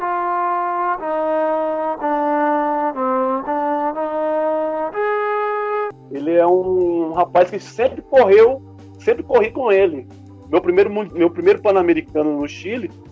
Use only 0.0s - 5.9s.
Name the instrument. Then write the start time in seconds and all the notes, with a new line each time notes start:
trombone
0.00 F4
0.99 D#4
2.00 D4
2.94 C4
3.45 D4
3.94 D#4
4.92 G#4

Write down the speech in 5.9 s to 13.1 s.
ele é um rapaz que sempre correu, sempre corri com ele. Meu primeiro, meu primeiro Pan-Americano no Chile,